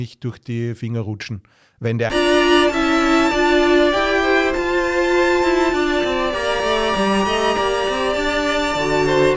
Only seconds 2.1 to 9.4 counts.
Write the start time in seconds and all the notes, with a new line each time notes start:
2.10 D4 F4 D5 A#5
2.67 C#4 E5 A5
2.74 E4
3.30 D4 F4 D5
3.92 E4 G4 G5
4.22 C5
4.52 F4 A5
5.43 E4
5.72 D4 D5
6.03 C4
6.31 A#3 G4 A#5
6.63 A3
6.95 G3
7.25 A3 D#5
7.55 A#3 D5
7.88 C4
8.13 D4 A5
8.75 D3 F#4
9.06 C5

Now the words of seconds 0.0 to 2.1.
nicht durch die Finger rutschen, wenn der